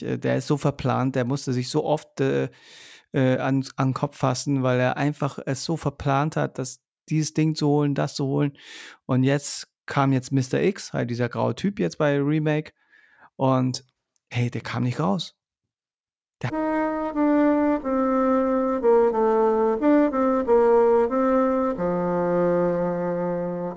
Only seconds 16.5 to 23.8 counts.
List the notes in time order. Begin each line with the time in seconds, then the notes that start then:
16.50 D#4
17.14 D4
17.83 C4
18.81 A#3
19.11 A3
19.80 D4
20.11 C4
20.46 A#3
21.08 C4
21.77 F3